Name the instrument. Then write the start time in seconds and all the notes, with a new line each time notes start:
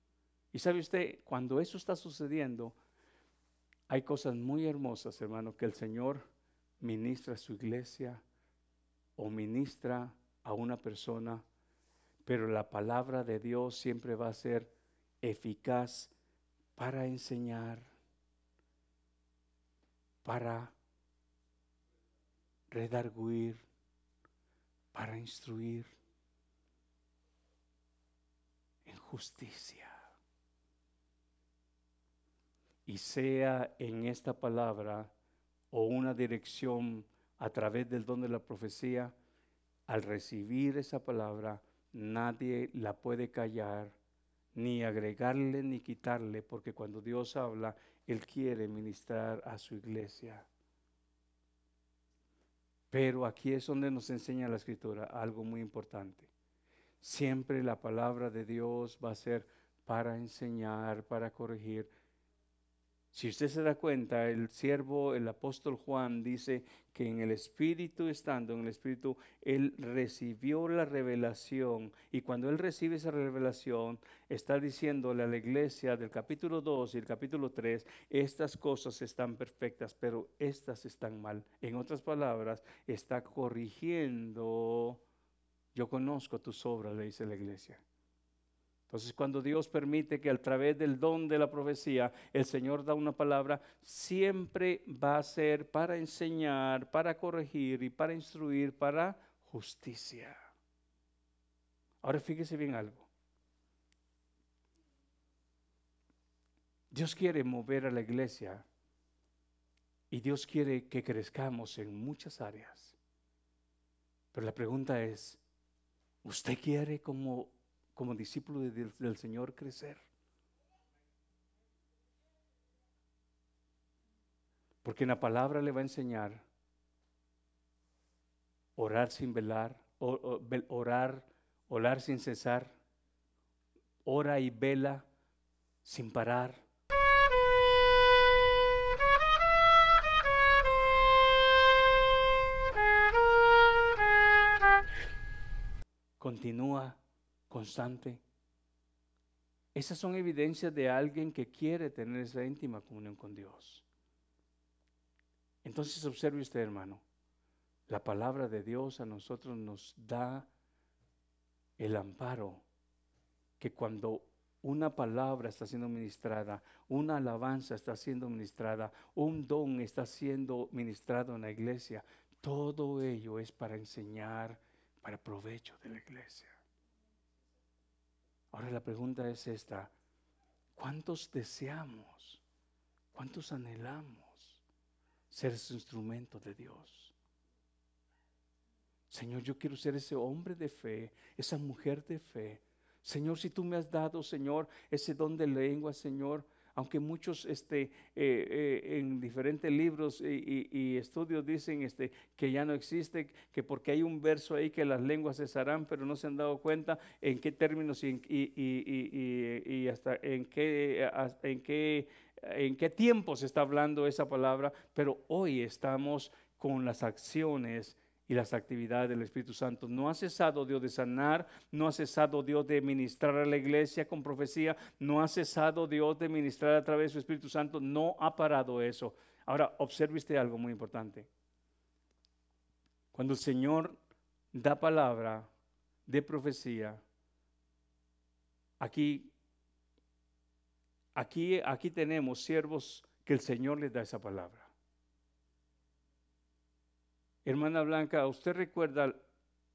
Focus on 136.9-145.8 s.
oboe
136.90 C#5
137.30 B4
138.99 C#5
139.19 D#5
139.39 E5
140.02 D#5
140.23 C#5
140.63 C5
142.75 G#4
143.12 A#4
143.97 G#4
144.60 G4